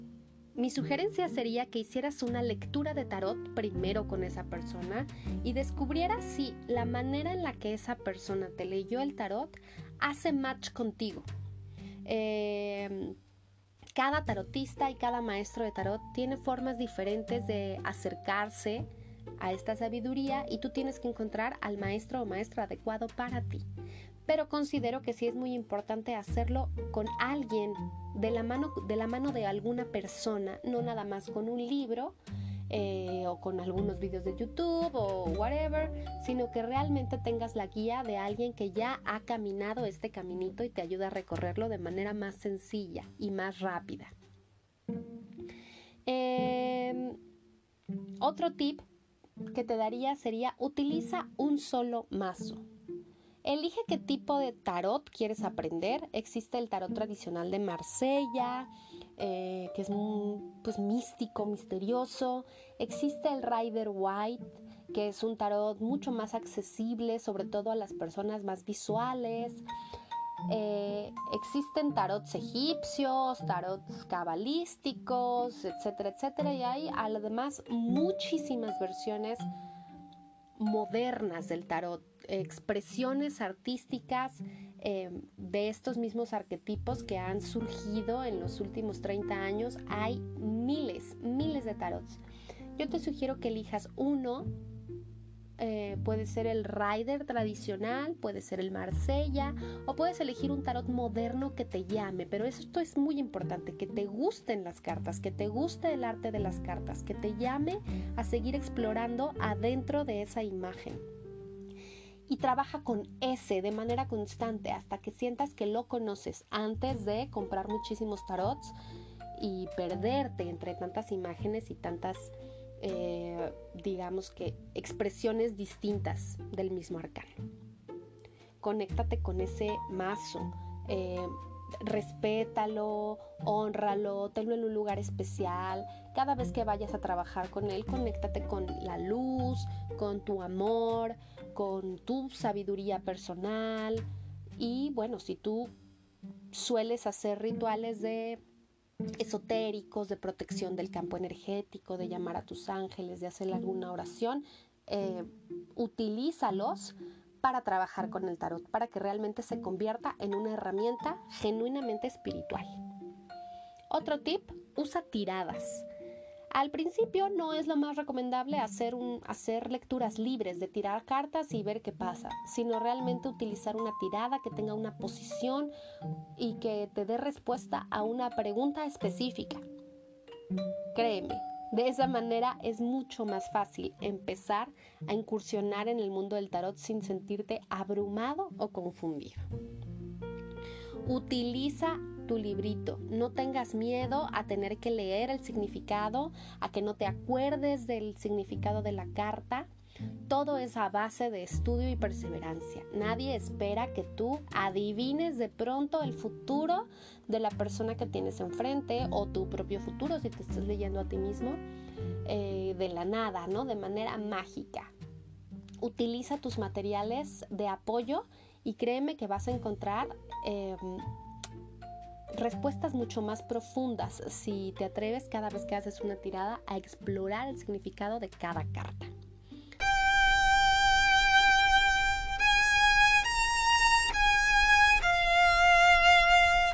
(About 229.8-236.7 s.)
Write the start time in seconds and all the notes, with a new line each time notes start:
229.80 G5
232.38 G#5
233.24 A#5
234.13 G#5
235.02 F5